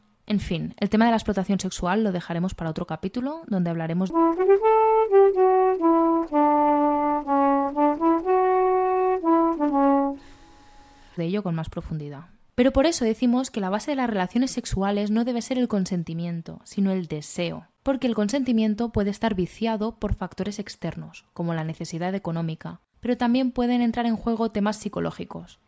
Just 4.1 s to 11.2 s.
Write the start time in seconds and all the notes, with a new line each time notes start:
4.10 E4
4.36 F#4
4.45 G4
4.59 A4
5.07 G4
5.31 F#4
5.76 E4
6.28 D4
7.23 C#4
7.72 D4
7.97 E4
8.22 F#4
9.19 E4
9.56 D4
9.69 C#4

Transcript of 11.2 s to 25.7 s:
de ello con más profundidad. Pero por eso decimos que la base de las relaciones sexuales no debe ser el consentimiento, sino el deseo, porque el consentimiento puede estar viciado por factores externos, como la necesidad económica, pero también pueden entrar en juego temas psicológicos.